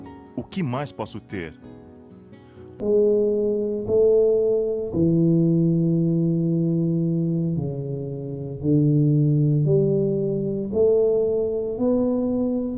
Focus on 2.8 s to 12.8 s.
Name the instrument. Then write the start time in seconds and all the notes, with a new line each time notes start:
tuba
2.80 G#3
3.87 A3
4.93 E3
7.56 C#3
8.61 D3
9.65 G3
10.73 A3
11.78 B3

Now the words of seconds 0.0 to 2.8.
o que mais posso ter.